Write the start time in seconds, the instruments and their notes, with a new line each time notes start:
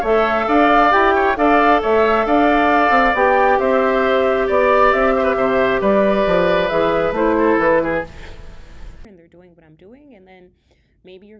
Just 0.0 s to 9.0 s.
0.00 bassoon A3, clarinet A4, oboe C#5, flute E5
0.47 bassoon D4, oboe D5, flute F5
0.90 bassoon E4, clarinet G4, flute G5
1.15 oboe C#5
1.36 bassoon D4, clarinet A4, oboe D5, flute F5
1.81 bassoon A3, oboe C#5, flute E5
2.26 bassoon D4, oboe D5, flute F5
2.90 bassoon C4
3.14 bassoon B3, clarinet G4, flute G5
3.59 bassoon C4, oboe C5, flute E5
4.46 bassoon B3, oboe D5, flute D5
4.92 bassoon C4, flute E5
5.16 oboe C5
5.23 oboe B4
5.36 bassoon C3, oboe C5
5.80 bassoon G3, oboe B4, flute D5
6.26 bassoon F3
6.68 bassoon E3, clarinet G#4, flute E5
7.11 bassoon A3, clarinet E4, flute C5
7.37 oboe A4
7.58 bassoon E3, flute B4
7.83 oboe G#4